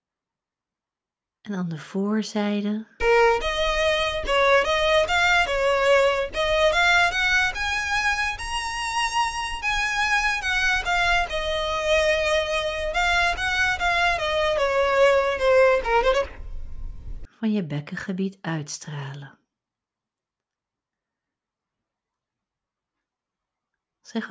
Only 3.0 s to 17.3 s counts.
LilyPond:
\new Staff \with { instrumentName = "violin" } { \time 4/4 \tempo 4 = 145 ais'4 dis''2 cis''4 | dis''4 f''4 cis''2 | dis''4 f''4 fis''4 gis''4~ | gis''4 ais''2. |
gis''2 fis''4 f''4 | dis''1 | f''4 fis''4 f''4 dis''4 | cis''2 c''4 ais'8 c''16 cis''16 | }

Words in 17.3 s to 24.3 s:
van je bekkengebied uitstralen. Zeg